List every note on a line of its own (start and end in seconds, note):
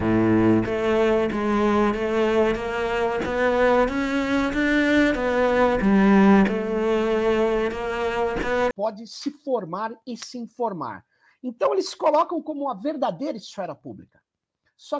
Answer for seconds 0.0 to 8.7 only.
0.00 0.63 A2
0.65 1.30 A3
1.31 1.94 G#3
1.94 2.55 A3
2.55 3.19 A#3
3.25 3.88 B3
3.88 4.52 C#4
4.53 5.14 D4
5.14 5.79 B3
5.81 6.45 G3
6.48 7.71 A3
7.71 8.35 A#3
8.43 8.71 B3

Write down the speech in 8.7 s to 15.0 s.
pode se formar e se informar. Então eles se colocam como uma verdadeira esfera pública. Só